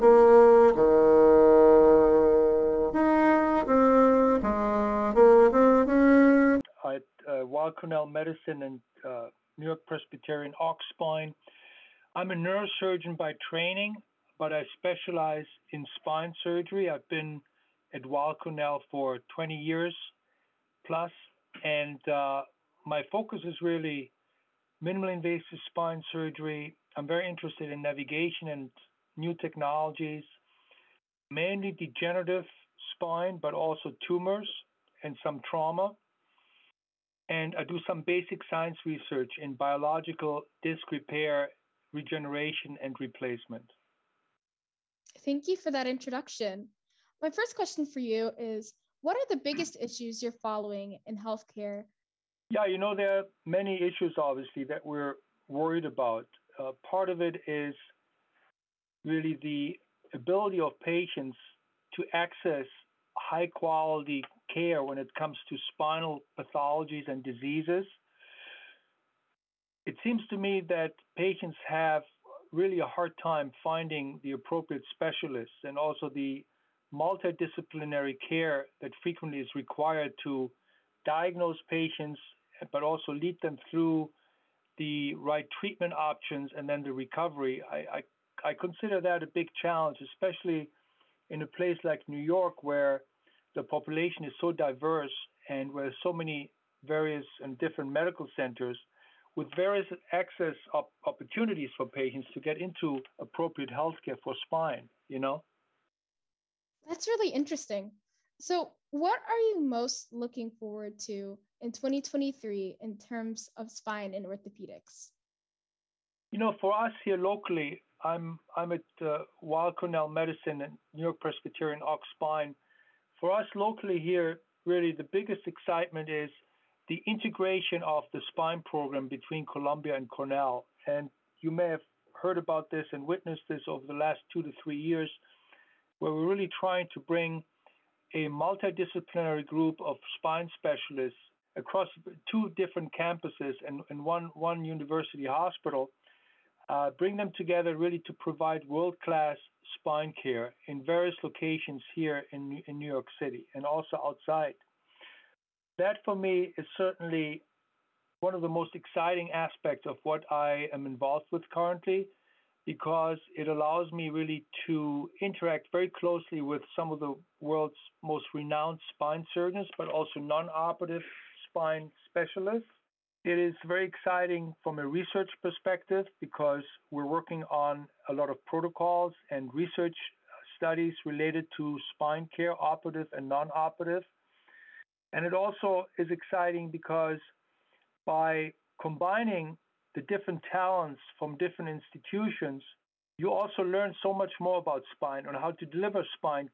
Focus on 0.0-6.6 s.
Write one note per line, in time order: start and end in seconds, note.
0.00 0.73 A#3
0.75 2.92 D#3
2.92 3.66 D#4
3.66 4.39 C4
4.42 5.14 G#3
5.14 5.50 A#3
5.51 5.85 C4
5.85 6.59 C#4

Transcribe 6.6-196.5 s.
at uh, Cornell Medicine and uh, New York Presbyterian Och Spine. I'm a neurosurgeon by training, but I specialize in spine surgery. I've been at Weill Cornell for 20 years plus, and uh, my focus is really minimally invasive spine surgery. I'm very interested in navigation and new technologies mainly degenerative spine, but also tumors and some trauma. And I do some basic science research in biological disc repair, regeneration, and replacement. Thank you for that introduction. My first question for you is What are the biggest issues you're following in healthcare? Yeah, you know, there are many issues, obviously, that we're worried about. Uh, part of it is really the ability of patients to access high quality care when it comes to spinal pathologies and diseases. It seems to me that patients have really a hard time finding the appropriate specialists and also the multidisciplinary care that frequently is required to diagnose patients, but also lead them through the right treatment options and then the recovery. I, I I consider that a big challenge, especially in a place like New York where the population is so diverse and where so many various and different medical centers with various access op- opportunities for patients to get into appropriate healthcare for spine, you know? That's really interesting. So, what are you most looking forward to in 2023 in terms of spine and orthopedics? You know, for us here locally, I'm I'm at uh, Weill Cornell Medicine and New York Presbyterian Och Spine. For us locally here, really the biggest excitement is the integration of the spine program between Columbia and Cornell. And you may have heard about this and witnessed this over the last two to three years, where we're really trying to bring a multidisciplinary group of spine specialists across two different campuses and, and one, one university hospital uh, bring them together really to provide world class spine care in various locations here in, in New York City and also outside. That for me is certainly one of the most exciting aspects of what I am involved with currently because it allows me really to interact very closely with some of the world's most renowned spine surgeons, but also non operative spine specialists it is very exciting from a research perspective because we're working on a lot of protocols and research studies related to spine care, operative and non operative. And it also is exciting because by combining the different talents from different institutions, you also learn so much more about spine and how to deliver spine